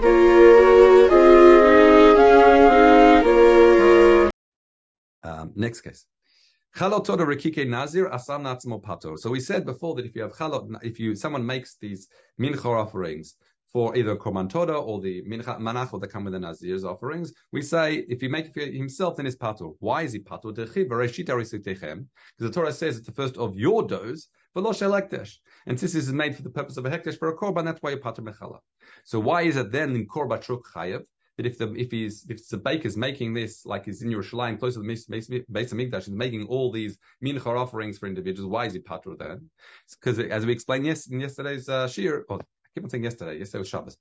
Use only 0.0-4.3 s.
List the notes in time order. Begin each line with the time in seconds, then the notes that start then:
0.00 A#3 F4 A#4 C#5
0.55 F#4
1.08 C4 F4 G#4 D#5
1.63 D#4
2.15 C#4 F5
2.67 C4 D#4
3.20 A#3 F4 A#4 C#5
3.77 G#3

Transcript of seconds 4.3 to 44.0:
Um, next case. So we said before that if you have chalot, if you someone makes these mincha offerings for either Korban Toda or the Mincha Manach that come with the Nazir's offerings, we say if he make it for himself, then it's patur. Why is he patur? Because the Torah says it's the first of your doughs, but lo hekdesh. And since this is made for the purpose of a hekdesh for a korban, that's why you patur mechala. So why is it then in korban truk chayev? That if the if he's if the baker's making this like he's in Yerushalayim close to the base of Mikdash, he's making all these mincha offerings for individuals. Why is he patur then? Because as we explained yes, in yesterday's uh, shir, or keep on saying yesterday, yesterday was Shabbos.